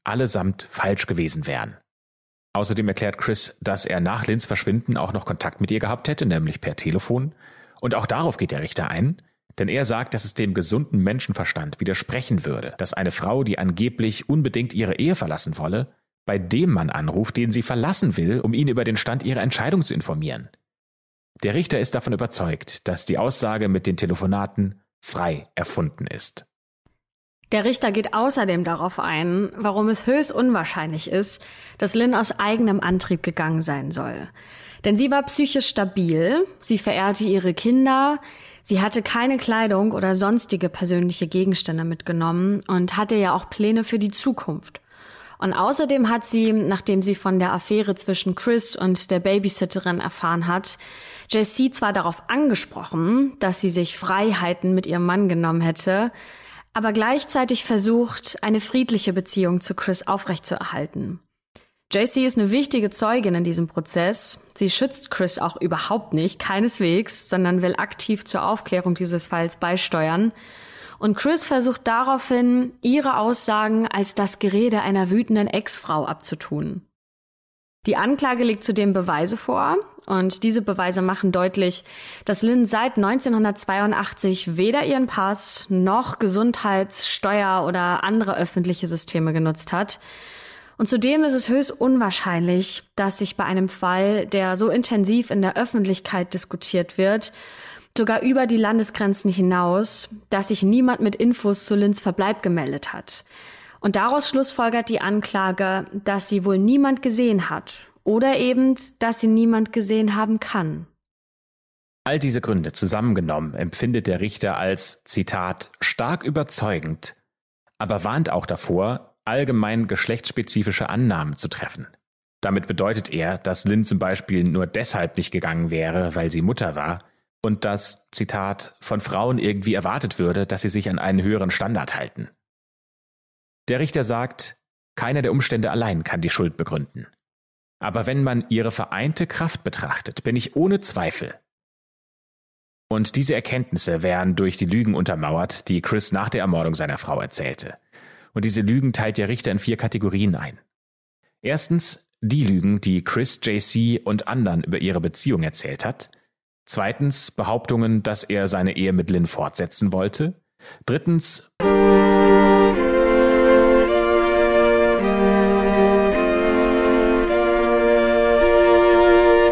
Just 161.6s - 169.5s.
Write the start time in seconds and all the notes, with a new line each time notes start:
161.60 G3 D4 G4 A#4
162.73 A3 C4 F4 C5
163.87 A#3 D5
164.98 G3 G4 D#5
166.12 A3 C4 F4
167.27 A#3 D5
168.39 F4 A#4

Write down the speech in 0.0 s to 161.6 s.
allesamt falsch gewesen wären. Außerdem erklärt Chris, dass er nach Lynns Verschwinden auch noch Kontakt mit ihr gehabt hätte, nämlich per Telefon. Und auch darauf geht der Richter ein, denn er sagt, dass es dem gesunden Menschenverstand widersprechen würde, dass eine Frau, die angeblich unbedingt ihre Ehe verlassen wolle, bei dem Mann anruft, den sie verlassen will, um ihn über den Stand ihrer Entscheidung zu informieren. Der Richter ist davon überzeugt, dass die Aussage mit den Telefonaten frei erfunden ist. Der Richter geht außerdem darauf ein, warum es höchst unwahrscheinlich ist, dass Lynn aus eigenem Antrieb gegangen sein soll. Denn sie war psychisch stabil, sie verehrte ihre Kinder, sie hatte keine Kleidung oder sonstige persönliche Gegenstände mitgenommen und hatte ja auch Pläne für die Zukunft. Und außerdem hat sie, nachdem sie von der Affäre zwischen Chris und der Babysitterin erfahren hat, Jessie zwar darauf angesprochen, dass sie sich Freiheiten mit ihrem Mann genommen hätte, aber gleichzeitig versucht, eine friedliche Beziehung zu Chris aufrechtzuerhalten. JC ist eine wichtige Zeugin in diesem Prozess. Sie schützt Chris auch überhaupt nicht, keineswegs, sondern will aktiv zur Aufklärung dieses Falls beisteuern. Und Chris versucht daraufhin, ihre Aussagen als das Gerede einer wütenden Ex-Frau abzutun. Die Anklage legt zudem Beweise vor und diese Beweise machen deutlich, dass Lynn seit 1982 weder ihren Pass noch Gesundheits-, Steuer- oder andere öffentliche Systeme genutzt hat. Und zudem ist es höchst unwahrscheinlich, dass sich bei einem Fall, der so intensiv in der Öffentlichkeit diskutiert wird, sogar über die Landesgrenzen hinaus, dass sich niemand mit Infos zu Lynns Verbleib gemeldet hat. Und daraus schlussfolgert die Anklage, dass sie wohl niemand gesehen hat oder eben, dass sie niemand gesehen haben kann. All diese Gründe zusammengenommen empfindet der Richter als, Zitat, stark überzeugend, aber warnt auch davor, allgemein geschlechtsspezifische Annahmen zu treffen. Damit bedeutet er, dass Lynn zum Beispiel nur deshalb nicht gegangen wäre, weil sie Mutter war, und dass, Zitat, von Frauen irgendwie erwartet würde, dass sie sich an einen höheren Standard halten. Der Richter sagt, keiner der Umstände allein kann die Schuld begründen. Aber wenn man ihre vereinte Kraft betrachtet, bin ich ohne Zweifel. Und diese Erkenntnisse wären durch die Lügen untermauert, die Chris nach der Ermordung seiner Frau erzählte. Und diese Lügen teilt der Richter in vier Kategorien ein. Erstens die Lügen, die Chris, JC und anderen über ihre Beziehung erzählt hat. Zweitens Behauptungen, dass er seine Ehe mit Lynn fortsetzen wollte. Drittens